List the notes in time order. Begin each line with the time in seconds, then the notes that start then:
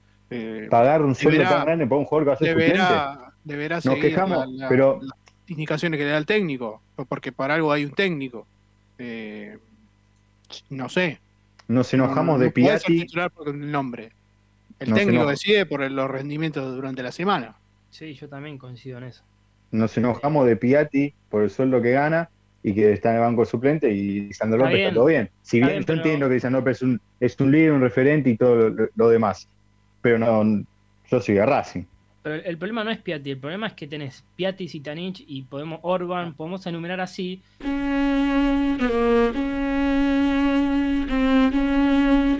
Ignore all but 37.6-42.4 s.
37.63 C#4
38.79 B3
38.88 A#3
39.34 C#4
41.08 C4
41.52 C#4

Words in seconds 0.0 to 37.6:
Eh, Pagar un sueldo tan grande para un jugador que va a ser deberá, deberá Nos quejamos, pero indicaciones que le da el técnico, porque para algo hay un técnico. Eh, no sé. Nos enojamos de Piatti. el nombre. El técnico decide por los rendimientos durante la semana. Sí, yo también coincido en eso. Nos enojamos de Piatti por el sueldo que gana y que está en el banco suplente y Lisandro López está, todo bien. Si bien yo entiendo que Lisandro López es un, es un líder, un referente y todo lo, demás, pero no, yo soy de Racing. Pero el problema no es Piatti, el problema es que tenés Piatti, Zitanich y podemos Orban, podemos enumerar así.